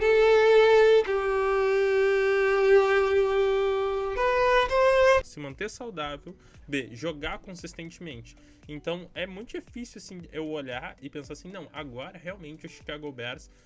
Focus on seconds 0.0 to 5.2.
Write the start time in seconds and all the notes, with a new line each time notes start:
0.00 A4
1.06 G4
4.16 B4
4.69 C5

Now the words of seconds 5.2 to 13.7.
se manter saudável, B. jogar consistentemente. Então é muito difícil assim eu olhar e pensar assim, não, agora realmente o Chicago Bears